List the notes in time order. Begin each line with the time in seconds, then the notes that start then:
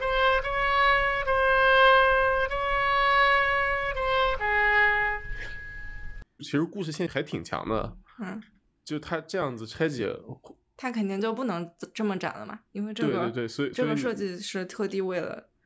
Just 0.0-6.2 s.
0.00 C5
0.43 C#5
1.26 C5
2.49 C#5
3.95 C5
4.39 G#4